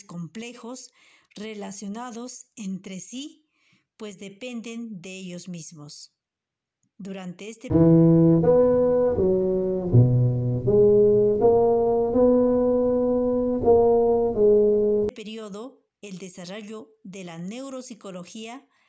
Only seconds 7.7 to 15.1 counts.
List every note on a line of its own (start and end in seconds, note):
7.70 8.42 E3
8.42 9.16 B3
9.16 9.91 F#3
9.92 10.66 B2
10.66 11.40 G#3
11.40 12.13 A#3
12.13 13.61 B3
13.64 14.34 A#3
14.34 15.08 G#3